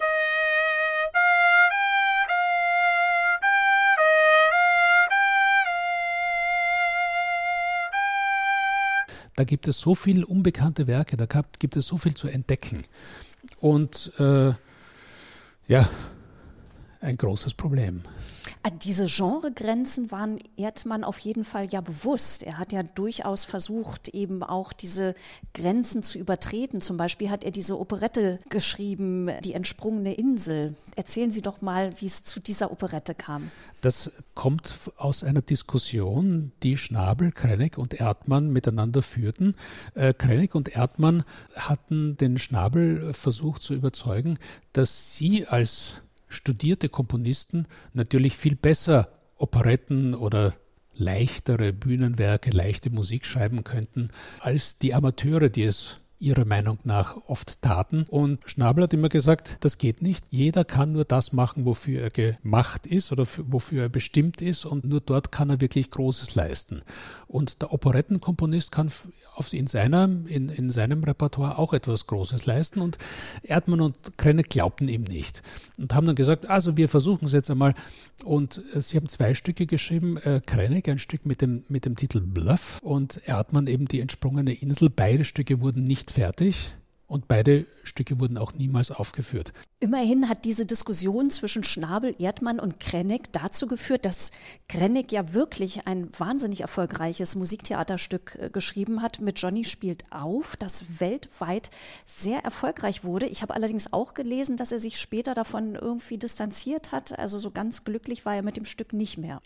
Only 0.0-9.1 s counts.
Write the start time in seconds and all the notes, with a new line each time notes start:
0.00 D#5
1.13 F5
1.70 G5
2.27 F5
3.41 G5
3.97 D#5
4.51 F5
5.09 G5
5.65 F5
7.92 G5